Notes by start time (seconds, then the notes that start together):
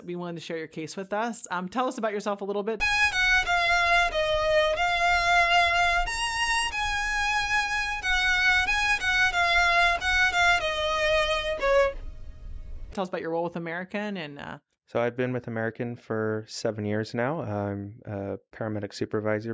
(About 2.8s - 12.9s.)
2.80 G#5
3.12 F#5
3.45 F5
4.11 D#5
4.76 F5
6.06 A#5
6.71 G#5
8.02 F#5
8.67 G#5
9.00 F#5
9.32 F5
10.00 F#5
10.32 F5
10.60 D#5
11.60 C#5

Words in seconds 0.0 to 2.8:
We wanted to share your case with us. Um, tell us about yourself a little bit.